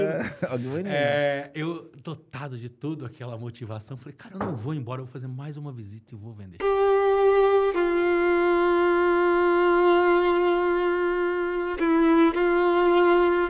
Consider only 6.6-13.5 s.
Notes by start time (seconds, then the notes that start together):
6.60 G4
7.74 F4
11.79 E4
12.34 F4